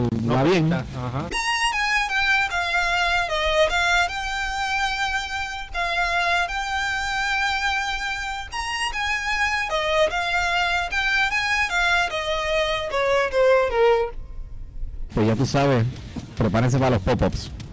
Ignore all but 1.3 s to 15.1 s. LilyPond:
\new Staff \with { instrumentName = "violin" } { \time 4/4 \tempo 4 = 150 ais''4 gis''4 g''4 f''4~ | f''4 dis''4 f''4 g''4~ | g''2. f''4~ | f''4 g''2.~ |
g''2 ais''4 gis''4~ | gis''4 dis''4 f''2 | g''4 gis''4 f''4 dis''4~ | dis''4 cis''4 c''4 ais'4 | }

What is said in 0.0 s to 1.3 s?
no va bien, Ajá.